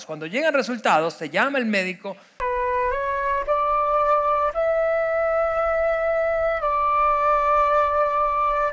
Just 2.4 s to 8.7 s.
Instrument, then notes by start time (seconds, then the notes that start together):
flute
2.40 B4
2.91 C#5
3.46 D5
4.53 E5
6.61 D5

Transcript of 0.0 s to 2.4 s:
Cuando llegan resultados, te llama el médico